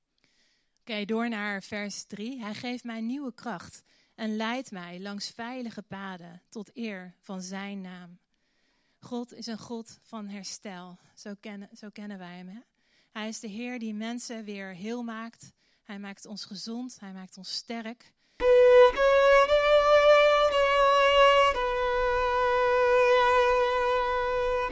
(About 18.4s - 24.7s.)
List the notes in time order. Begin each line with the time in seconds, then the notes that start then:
18.40 B4
18.96 C#5
19.47 D5
20.51 C#5
21.54 B4